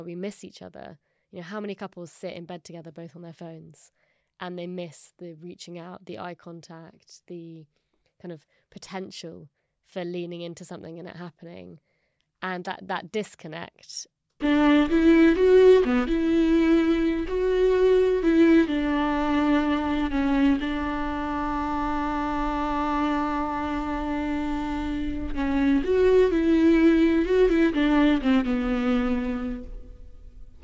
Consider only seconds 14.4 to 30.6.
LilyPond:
\new Staff \with { instrumentName = "viola" } { \time 4/4 \tempo 4 = 126 d'4 e'4 fis'4 b8 e'8~ | e'2 fis'2 | e'4 d'2. | cis'4 d'2.~ |
d'1~ | d'2. cis'4 | fis'4 e'2 fis'8 e'8 | d'4 c'8 b2~ b8 | }